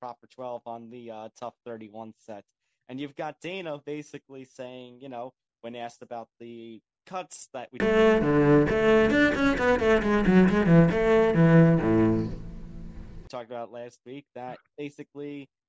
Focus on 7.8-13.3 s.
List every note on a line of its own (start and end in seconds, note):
7.80 8.21 A3
8.21 8.66 D3
8.69 9.10 A3
9.10 9.32 D4
9.35 9.57 C#4
9.58 9.79 B3
9.79 10.02 A3
10.02 10.24 G#3
10.26 10.48 F#3
10.49 10.66 G#3
10.66 10.89 E3
10.91 11.34 A3
11.34 11.79 E3
11.81 12.26 A2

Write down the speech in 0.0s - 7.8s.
Proper 12 on the uh, TUF 31 set. And you've got Dana basically saying, you know, when asked about the cuts that we